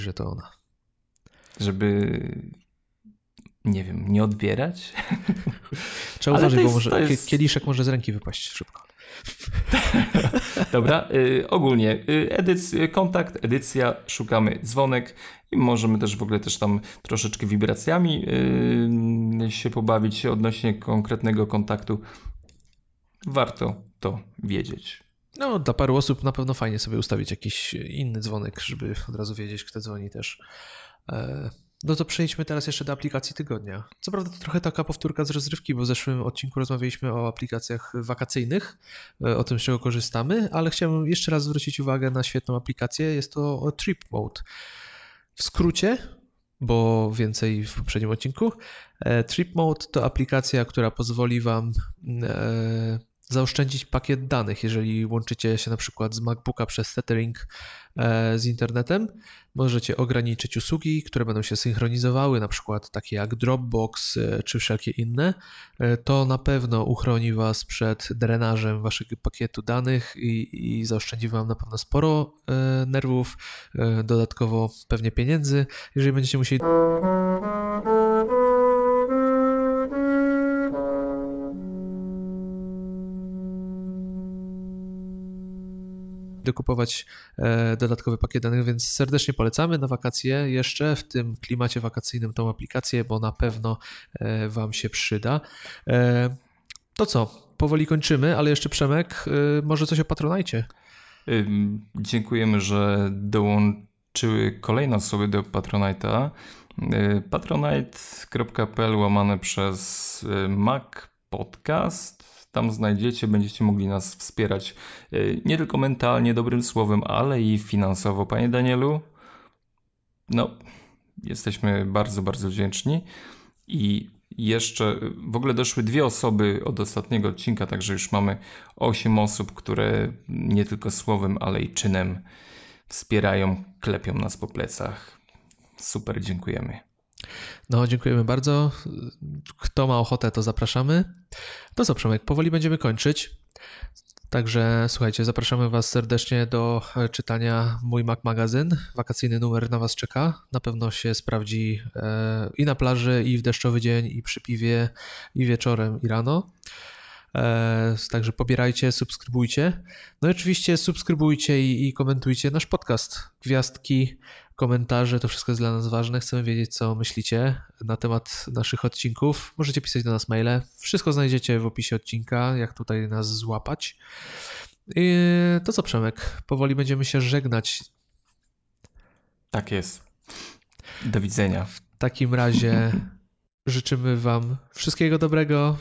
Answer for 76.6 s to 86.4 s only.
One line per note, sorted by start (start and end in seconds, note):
76.60 77.00 E3
77.00 77.40 F#3
77.40 77.81 G#3
77.84 78.25 A3
78.27 79.06 B3
79.06 79.88 C4
79.89 80.71 C#4
80.71 81.52 C#3
81.52 86.44 F#3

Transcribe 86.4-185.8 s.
dokupować dodatkowy pakiet danych, więc serdecznie polecamy na wakacje jeszcze w tym klimacie wakacyjnym tą aplikację, bo na pewno Wam się przyda. To co? Powoli kończymy, ale jeszcze Przemek, y, może coś o Patronajcie. Dziękujemy, że dołączyły kolejne osoby do Patronite'a. Y, patronite.pl łamane przez y, Mac Podcast. Tam znajdziecie, będziecie mogli nas wspierać nie tylko mentalnie, dobrym słowem, ale i finansowo. Panie Danielu, no, jesteśmy bardzo, bardzo wdzięczni i jeszcze w ogóle doszły dwie osoby od ostatniego odcinka, także już mamy osiem osób, które nie tylko słowem, ale i czynem wspierają, klepią nas po plecach. Super, dziękujemy. No, dziękujemy bardzo. Kto ma ochotę, to zapraszamy. To co, Przemek, powoli będziemy kończyć. Także słuchajcie, zapraszamy Was serdecznie do e, czytania Mój Mac Magazyn. Wakacyjny numer na Was czeka. Na pewno się sprawdzi e, i na plaży, i w deszczowy dzień, i przy piwie, i wieczorem, i rano. E, także pobierajcie, subskrybujcie. No i oczywiście subskrybujcie i, i, komentujcie nasz podcast. Gwiazdki, komentarze, to wszystko jest dla nas ważne. Chcemy wiedzieć, co myślicie na temat naszych odcinków. Możecie pisać do nas maile. Wszystko znajdziecie w opisie odcinka, jak tutaj nas złapać. I to co, Przemek? Powoli będziemy się żegnać. Tak jest. Do widzenia. W takim razie życzymy Wam wszystkiego dobrego.